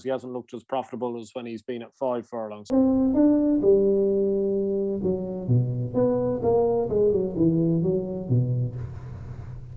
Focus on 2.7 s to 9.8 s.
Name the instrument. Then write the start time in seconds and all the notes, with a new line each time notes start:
tuba
2.70 C4
3.14 D4
3.61 G3
5.03 F#3
5.47 B2
5.94 B3
6.42 A#3
6.89 G#3
7.12 F#3
7.36 E3
7.82 F#3
8.29 B2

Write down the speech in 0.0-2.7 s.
he hasn't looked as profitable as when he's been at five furlongs.